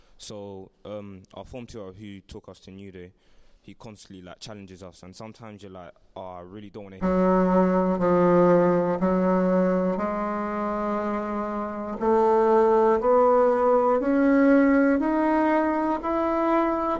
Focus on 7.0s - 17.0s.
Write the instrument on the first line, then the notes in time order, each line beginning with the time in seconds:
bassoon
7.01 F#3
7.98 F3
9.00 F#3
9.97 G#3
12.00 A3
13.00 B3
14.00 C#4
15.00 D#4
16.02 E4